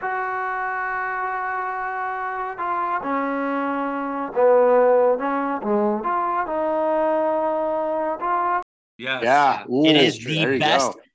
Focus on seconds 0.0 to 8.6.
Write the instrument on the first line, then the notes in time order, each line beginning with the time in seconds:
trombone
0.01 F#4
2.58 F4
3.02 C#4
4.35 B3
5.18 C#4
5.62 G#3
6.03 F4
6.46 D#4
8.20 F4